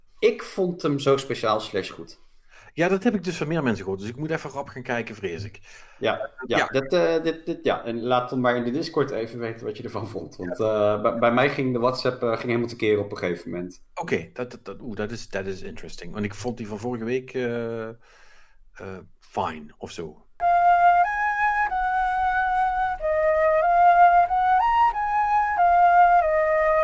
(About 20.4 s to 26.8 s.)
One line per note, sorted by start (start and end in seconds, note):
20.40 21.04 F5
21.04 21.68 G#5
21.68 22.97 F#5
23.00 23.61 D#5
23.61 24.26 F5
24.27 24.59 F#5
24.59 24.91 A#5
24.92 25.57 G#5
25.57 26.21 F5
26.21 26.84 D#5